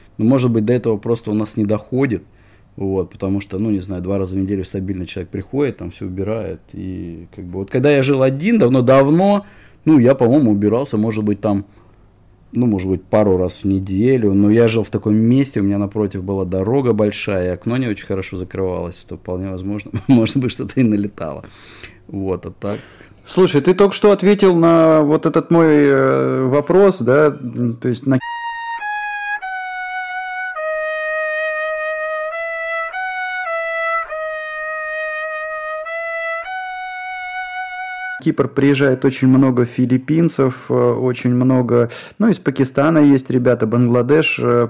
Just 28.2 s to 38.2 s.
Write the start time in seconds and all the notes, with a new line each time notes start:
28.20 A#5
28.79 G#5
29.41 F#5
30.55 D#5
32.31 E5
32.92 F#5
33.45 E5
34.08 D#5
35.84 E5
36.44 F#5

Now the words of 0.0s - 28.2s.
ну, может быть, до этого просто у нас не доходит. Вот, потому что, ну, не знаю, два раза в неделю стабильно человек приходит, там все убирает. И как бы вот когда я жил один, давно-давно, ну, я, по-моему, убирался, может быть, там ну, может быть, пару раз в неделю. Но я жил в таком месте, у меня напротив была дорога большая, окно не очень хорошо закрывалось, то вполне возможно, может быть, что-то и налетало. Вот, а так Слушай, ты только что ответил на вот этот мой э, вопрос, да, то есть на